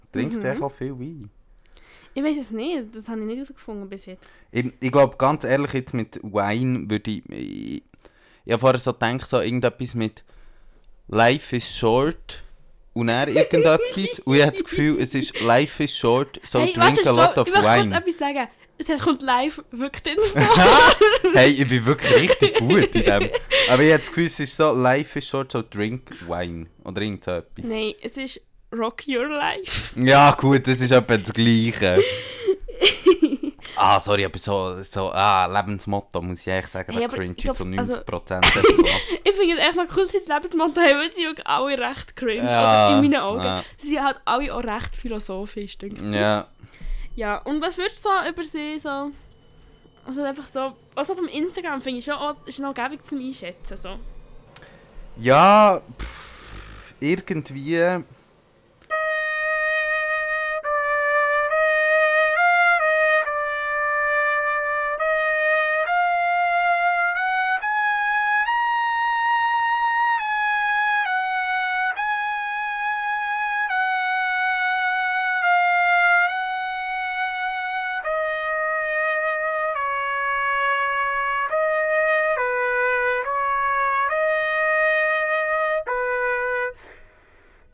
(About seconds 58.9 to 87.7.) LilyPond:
\new Staff \with { instrumentName = "trumpet" } { \time 4/4 \tempo 4 = 69 dis''2 d''4 dis''4 | f''8 dis''8 d''2 dis''4 | f''4. fis''8 gis''4 ais''4~ | ais''4 gis''4 fis''4 gis''4~ |
gis''4 fis''2 f''4 | fis''2 dis''2 | cis''2 dis''4 b'4 | cis''4 dis''2 b'4 | }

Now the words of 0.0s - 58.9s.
Trinkt Mhm. auch viel Wein. Ich weiß es nicht, das habe ich nicht herausgefunden bis jetzt. Ich, ich glaube, ganz ehrlich, jetzt mit Wine würde ich... Ich, ich habe vorher so gedacht, so irgendetwas mit Life is short und er irgendetwas. und ich habe das Gefühl, es ist Life is short, so drink warte, a lot of ich möchte kurz wine. etwas sagen. Es kommt live wirklich hey, ich bin wirklich richtig gut in dem. Aber ich habe das Gefühl, es ist so, life is short, so drink wine. Oder irgend etwas. Nein, es ist Rock Your Life. Ja, gut, das ist etwa das Gleiche. ah, sorry, aber so, so ah, Lebensmotto muss ich eigentlich sagen, Hey, da aber cringe ich zu glaub, also- 90%. Ich finde es echt noch cool, dass das Lebensmotto haben, weil sie auch alle recht cringe. Ja, in meinen Augen. ja. Sie sind halt alle auch recht philosophisch, denke ich. ja. Ja, und was würdest du so über sie so... Also einfach so... Also vom Instagram finde ich schon auch, ist noch gäbig zum Einschätzen. So. Ja, pff, irgendwie...